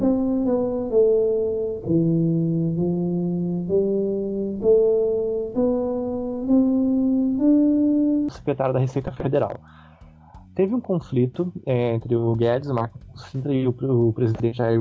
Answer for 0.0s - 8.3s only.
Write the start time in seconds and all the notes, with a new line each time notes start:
0.00 C4
0.45 B3
0.90 A3
1.86 E3
2.77 F3
3.68 G3
4.62 A3
5.55 B3
6.47 C4
7.38 D4